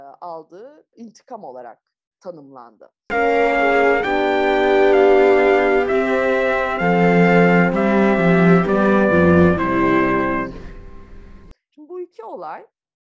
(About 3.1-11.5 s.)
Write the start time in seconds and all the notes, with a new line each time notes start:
3.10 A#3 C#4 A#4 F5
3.58 G#4
4.01 B3 D4 G4 G5
4.92 F5
5.87 C4 E5
6.78 F3 A4 F5
7.72 G3 G4 E5
8.17 F3
8.64 G3 B3 D5
9.10 F2 F4
9.57 C3 G3 E4 C5